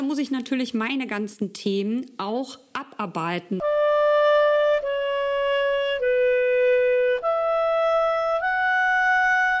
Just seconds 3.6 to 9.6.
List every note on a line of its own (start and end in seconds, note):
3.60 4.80 D5
4.82 5.99 C#5
5.99 7.19 B4
7.22 8.41 E5
8.41 9.60 F#5